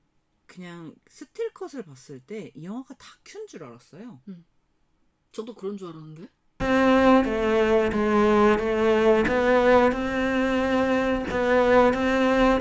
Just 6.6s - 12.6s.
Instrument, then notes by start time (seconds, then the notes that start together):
cello
6.60 C4
7.25 A3
7.92 G#3
8.58 A3
9.27 B3
9.92 C4
11.31 B3
11.93 C4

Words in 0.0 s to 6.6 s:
그냥 스틸컷을 봤을 때 이 영화가 다큐인 줄 알았어요. 저도 그런 줄 알았는데.